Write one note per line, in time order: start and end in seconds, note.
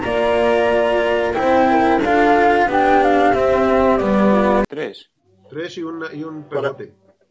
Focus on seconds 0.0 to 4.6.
0.00 1.36 A#3
0.00 1.34 F4
0.00 1.36 D5
0.00 1.32 A#5
1.34 2.02 C4
1.34 1.99 E4
1.34 1.70 C5
1.34 2.00 G5
1.70 2.00 A#4
2.00 2.65 D4
2.00 2.69 F4
2.00 2.66 A4
2.00 2.69 F5
2.65 3.31 B3
2.65 3.33 D4
2.65 4.31 G4
2.65 3.03 G5
3.03 3.33 F5
3.33 3.99 C4
3.33 4.00 C4
3.33 3.97 E5
3.97 4.65 G3
3.97 4.65 B3
3.97 4.63 D5
4.31 4.64 F4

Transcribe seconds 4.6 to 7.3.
¿Tres? Tres y, una, y un pegote.